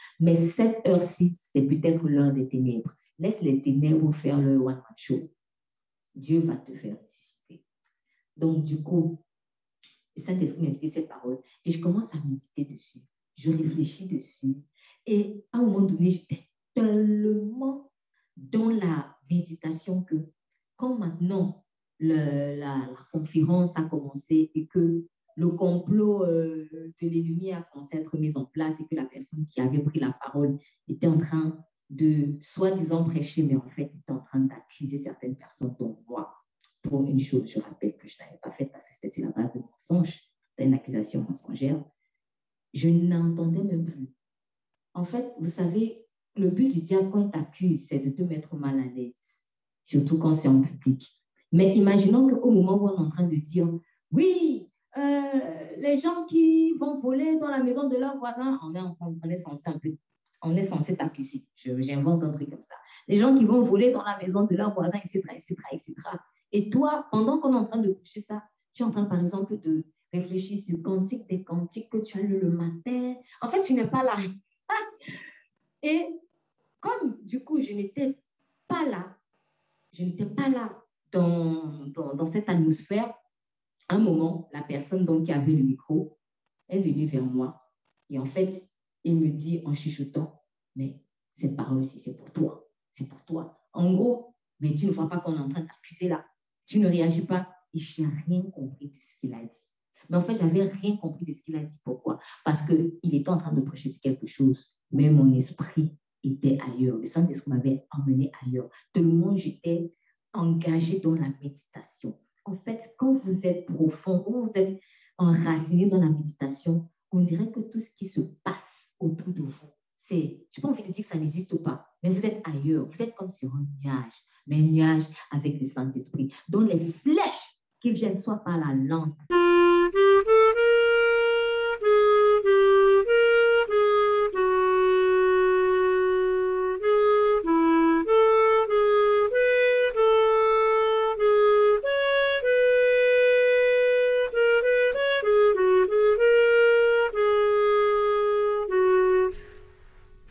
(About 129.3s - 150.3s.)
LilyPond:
\new Staff \with { instrumentName = "clarinet" } { \time 4/4 \tempo 4 = 96 f'4 g'8 a'8 ais'2 | gis'4 g'4 ais'4 gis'4 | fis'1 | gis'4 e'4 a'4 gis'4 |
b'4 a'2 gis'4 | cis''4 b'2. | ais'8 b'8 cis''8 gis'8 fis'8 gis'8 ais'4~ | ais'8 gis'2~ gis'8 fis'4 | }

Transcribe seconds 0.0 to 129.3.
Mais cette heure-ci, c'est peut-être l'heure des ténèbres. Laisse les ténèbres faire le one-man show. Dieu va te faire ressusciter. Donc, du coup, Saint-Esprit m'inspire cette parole et je commence à méditer dessus. Je réfléchis dessus. Et à un moment donné, j'étais tellement dans la méditation que quand maintenant la, conférence a commencé et que le complot euh, de l'ennemi a commencé à être mis en place et que la personne qui avait pris la parole était en train de soi-disant prêcher, mais en fait était en train d'accuser certaines personnes, dont moi, pour une chose, je rappelle que je n'avais pas faite parce que c'était sur la base de mensonges, d'une accusation mensongère, je n'entendais même plus. En fait, vous savez, le but du diable quand t'accuse, c'est de te mettre mal à l'aise, surtout quand c'est en public. Mais imaginons qu'au moment où on est en train de dire, oui, euh, les gens qui vont voler dans la maison de leur voisin, on est, censé on est censé t'accuser. J'invente un truc comme ça. Les gens qui vont voler dans la maison de leur voisin, etc., etc., etc. Et toi, pendant qu'on est en train de coucher ça, tu es en train, par exemple, de réfléchir sur le cantique des cantiques que tu as lu le matin. En fait, tu n'es pas là. Et comme, du coup, je n'étais pas là, je n'étais pas là dans, dans, cette atmosphère, un moment, la personne donc, qui avait le micro est venue vers moi. Et en fait, il me dit en chuchotant, mais cette parole-ci, c'est pour toi. C'est pour toi. En gros, mais tu ne vois pas qu'on est en train d'accuser là. Tu ne réagis pas. Et je n'ai rien compris de ce qu'il a dit. Mais en fait, je n'avais rien compris de ce qu'il a dit. Pourquoi? Parce qu'il était en train de prêcher sur quelque chose, mais mon esprit était ailleurs. Le Saint-Esprit m'avait emmené ailleurs. Tellement j'étais engagée dans la méditation. En fait, quand vous êtes profond, quand vous êtes enraciné dans la méditation, on dirait que tout ce qui se passe autour de vous, c'est, je n'ai pas envie de dire que ça n'existe pas, mais vous êtes ailleurs. Vous êtes comme sur un nuage, mais un nuage avec le Saint-Esprit, dont les flèches qui viennent soit par la langue,